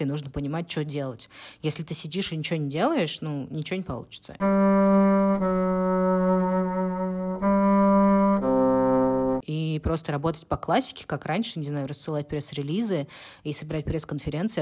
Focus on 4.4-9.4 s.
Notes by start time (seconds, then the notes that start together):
4.40 G3
5.39 F#3
7.40 G3
8.40 C3